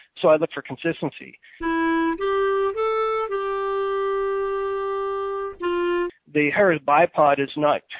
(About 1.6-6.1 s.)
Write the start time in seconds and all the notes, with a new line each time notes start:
1.61 E4
2.18 G4
2.73 A4
3.28 G4
5.60 F4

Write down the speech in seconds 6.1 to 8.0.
The Harris bipod is not